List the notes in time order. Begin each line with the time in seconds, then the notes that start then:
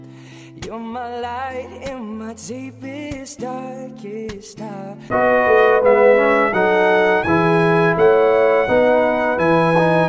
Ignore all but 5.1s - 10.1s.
5.10 B3 F#4 B4 D#5
5.46 A3
5.82 G#3 B3 E5
6.16 C#4
6.52 F#3 D#4 A4 F#5
7.23 E3 E4 G#4 G#5
7.96 A3 C#5 F#5
8.67 B3 D#4 B4
9.37 E3 E4 G#5
9.78 D#4